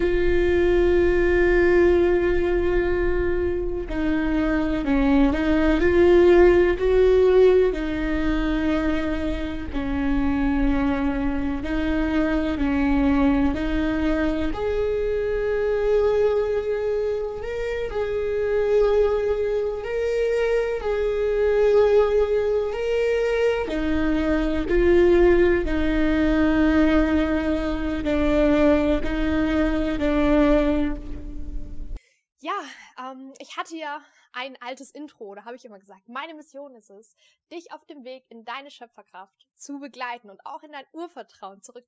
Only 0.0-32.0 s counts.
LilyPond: \new Staff \with { instrumentName = "viola" } { \time 4/4 \tempo 4 = 62 f'1 | dis'4 cis'8 dis'8 f'4 fis'4 | dis'2 cis'2 | dis'4 cis'4 dis'4 gis'4~ |
gis'2 ais'8 gis'4.~ | gis'8 ais'4 gis'2 ais'8~ | ais'8 dis'4 f'4 dis'4.~ | dis'4 d'4 dis'4 d'4 | }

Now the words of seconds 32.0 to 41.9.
Ja, ähm, ich hatte ja ein altes Intro, da habe ich immer gesagt, meine Mission ist es, dich auf dem Weg in deine Schöpferkraft zu begleiten und auch in dein Urvertrauen zurück